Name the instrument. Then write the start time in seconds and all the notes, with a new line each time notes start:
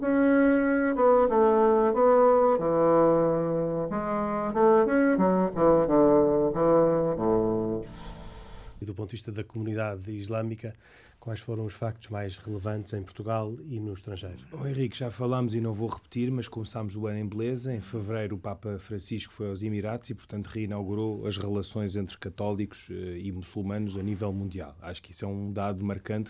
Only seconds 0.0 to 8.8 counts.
bassoon
0.00 C#4
0.95 B3
1.29 A3
1.93 B3
2.58 E3
3.90 G#3
4.53 A3
4.85 C#4
5.17 F#3
5.55 E3
5.86 D3
6.53 E3
7.16 A2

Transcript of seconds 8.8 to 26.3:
do ponto de vista da comunidade islâmica, quais foram os factos mais relevantes em Portugal e no estrangeiro? Oh, Henrique, já falámos e não vou repetir, mas começámos o ano em beleza. Em fevereiro, o Papa Francisco foi aos Emirados e, portanto, reinaugurou as relações entre católicos eh, e muçulmanos a nível mundial. Acho que isso é um dado marcante